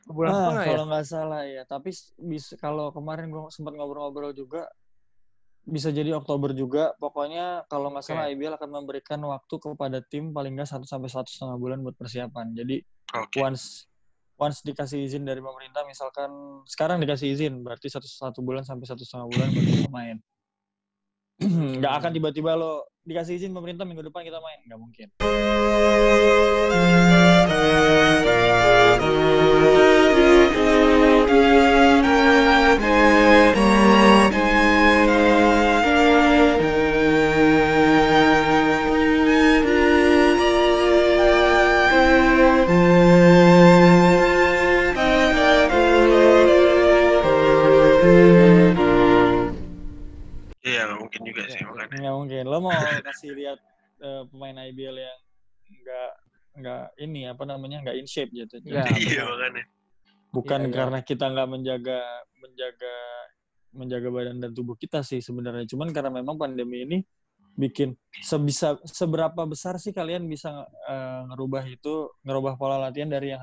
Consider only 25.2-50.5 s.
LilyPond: <<
  \new Staff \with { instrumentName = "violin" } { \time 4/4 \tempo 4 = 79 dis''2 f''4 fis''4 | f''4 dis''2. | f''4 g''4 gis''4 ais''4 | gis''4 f''2 g''4~ |
g''2~ g''8 gis''8 ais''4~ | ais''4 g''2 a''4~ | a''2 g''4 f''8 dis''8 | d''4 c''2 ais'4 | }
  \new Staff \with { instrumentName = "violin" } { \time 4/4 c''2~ c''8 d''8 dis''4 | d''4 ais'2 gis'4~ | gis'4 ais'4 c''4 cis''4 | c''2 ais'2~ |
ais'1 | d''2 c''2~ | c''2 dis''8 d''8 c''4~ | c''8 ais'4. a'4 f'4 | }
  \new Staff \with { instrumentName = "viola" } { \time 4/4 gis'2. ais'4~ | ais'8 gis'8 fis'4. f'8 dis'4 | cis'2 dis'4 ais4 | dis'2 d'4 dis'4~ |
dis'2. f'4~ | f'2 e'4 f'4~ | f'2 dis'4 f'4~ | f'4 g'4 f'8 dis'8 d'4 | }
  \new Staff \with { instrumentName = "cello" } { \time 4/4 gis2 f4 dis4 | ais,4 dis4 dis'8 cis'8 c'4 | cis'4 ais4 gis4 g4 | gis2 ais4 dis4~ |
dis2 dis'4 d'4 | ais2 c'4 f4~ | f4 f'4 c'8 ais8 a4 | ais4 dis4 f4 ais,4 | }
>>